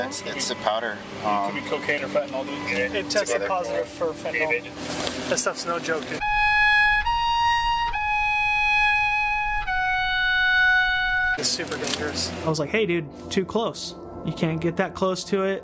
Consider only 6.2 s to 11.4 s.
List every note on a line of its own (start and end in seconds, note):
6.20 7.05 G#5
7.05 7.92 A#5
7.92 9.66 G#5
9.66 11.37 F#5